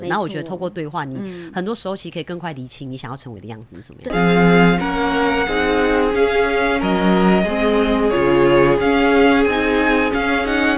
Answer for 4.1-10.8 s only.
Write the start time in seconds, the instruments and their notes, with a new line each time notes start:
4.10 cello F3, viola C4, violin G#4 F5
4.79 cello A#3, viola C#4, violin A#4 F#5
5.47 cello C4, viola D#4, violin G#4
6.11 viola C#4, cello C#4, violin F5
6.79 cello F#3, violin A#4 D#5
7.43 cello G#3, viola C4, violin G#4
8.10 cello C#3, viola F4, violin C#5
8.79 cello C#4, viola C#4, violin F5
9.44 cello C4, viola D#4, violin G#5
10.10 viola C#4, cello C#4, violin F5
10.45 viola D#4, violin F#5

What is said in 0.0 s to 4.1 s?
然后我觉得透过对话，你很多时候其实可以更快理清你想要成为的样子是什么样子。